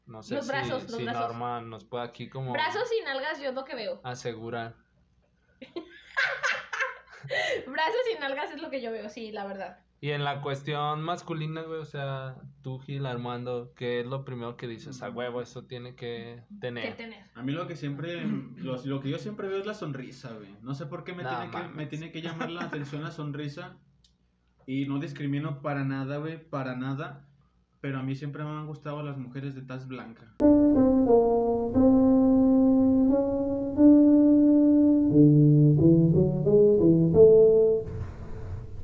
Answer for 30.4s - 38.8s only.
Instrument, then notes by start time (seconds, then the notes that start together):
tuba
30.40 D4
30.75 C4
31.06 A#3
31.74 C4
33.08 C#4
33.76 D4
35.10 D3
35.79 E3
36.14 F#3
36.45 G#3
36.79 E3
37.14 A3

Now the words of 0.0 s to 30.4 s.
No sé Los si, brazos, los si brazos. Norma nos puede aquí como Brazos y nalgas, yo es lo que veo. asegurar. Brazos y nalgas es lo que yo veo, sí, la verdad. Y en la cuestión masculina, güey, o sea, tú, Gil, Armando, ¿qué es lo primero que dices? A huevo, eso tiene que tener. ¿Qué tener? A mí lo que siempre, lo, lo que yo siempre veo es la sonrisa, güey. No sé por qué me, No tiene que, me tiene que llamar la atención la sonrisa. Y no discrimino para nada, güey, para nada. Pero a mí siempre me han gustado las mujeres de taz blanca.